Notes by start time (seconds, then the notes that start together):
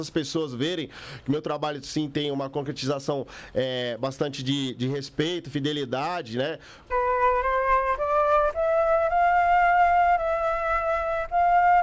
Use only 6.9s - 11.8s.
6.90 B4
7.42 C5
7.97 D5
8.54 E5
9.09 F5
10.17 E5
11.31 F5